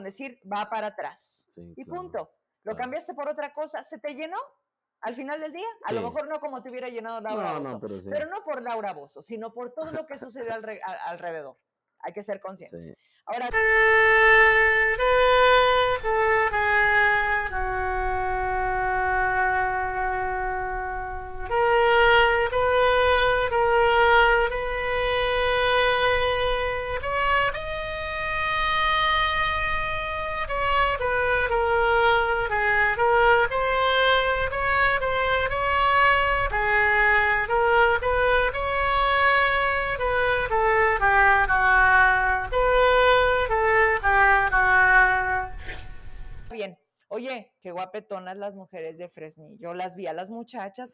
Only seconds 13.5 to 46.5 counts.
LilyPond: \new Staff \with { instrumentName = "oboe" } { \time 4/4 \tempo 4 = 60 a'4. b'4 a'8 gis'4 | fis'1 | ais'4 b'4 ais'4 b'4~ | b'4. cis''8 dis''2~ |
dis''4 cis''8 b'8 ais'4 gis'8 ais'8 | c''4 cis''8 c''8 cis''4 gis'4 | ais'8 b'8 cis''4. b'8 a'8 g'8 | fis'4 b'4 a'8 g'8 fis'4 | }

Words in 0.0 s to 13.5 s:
decir, va para atrás. Sí, Y claro. punto. Lo claro. cambiaste por otra cosa, ¿se te llenó? Al final del día, a lo mejor no como te hubiera llenado Laura No, Bozzo, no, pero sí. pero no por Laura Bozo, sino por todo lo que sucedió alrededor. Hay que ser conscientes. Ahora